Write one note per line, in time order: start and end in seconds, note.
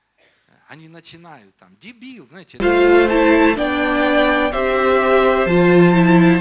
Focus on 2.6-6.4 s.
2.60 3.57 A3
2.60 3.08 F4
2.60 3.56 C5
2.60 3.08 F5
3.08 3.55 E4
3.08 3.56 A5
3.55 4.52 B3
3.55 4.50 D4
3.55 4.52 D5
3.55 4.51 G5
4.51 5.46 C4
4.51 5.48 G4
4.51 6.40 C5
4.51 5.47 E5
5.46 6.40 F3
5.46 5.93 F4
5.46 6.40 A5
5.93 6.40 E4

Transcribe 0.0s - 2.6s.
они начинают там, дебил, знаете,